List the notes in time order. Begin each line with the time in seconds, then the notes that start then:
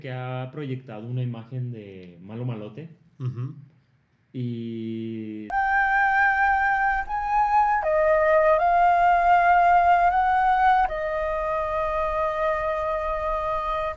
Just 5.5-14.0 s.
5.50 G5
7.07 G#5
7.83 D#5
8.58 F5
10.10 F#5
10.87 D#5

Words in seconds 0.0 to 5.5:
que ha proyectado una imagen de malo malote y